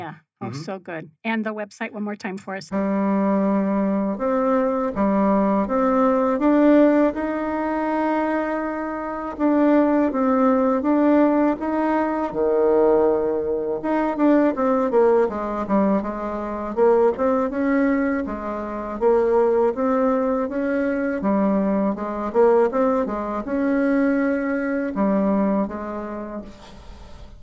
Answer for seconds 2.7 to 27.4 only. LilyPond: \new Staff \with { instrumentName = "bassoon" } { \time 4/4 \tempo 4 = 81 g2 c'4 g4 | c'4 d'4 dis'2~ | dis'4 d'4 c'4 d'4 | dis'4 dis2 dis'8 d'8 |
c'8 ais8 gis8 g8 gis4 ais8 c'8 | cis'4 gis4 ais4 c'4 | cis'4 g4 gis8 ais8 c'8 gis8 | cis'2 g4 gis4 | }